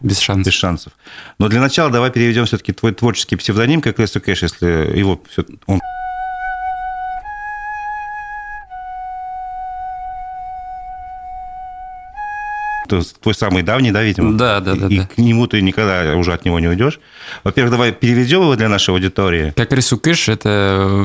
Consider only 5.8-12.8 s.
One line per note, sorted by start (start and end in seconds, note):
5.80 7.21 F#5
7.22 8.62 G#5
8.62 12.14 F#5
12.14 12.84 G#5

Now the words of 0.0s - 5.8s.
Без шансов. Без шансов. Но для начала давай переведем все-таки твой творческий псевдоним, как Лесу Кэш, если его... Он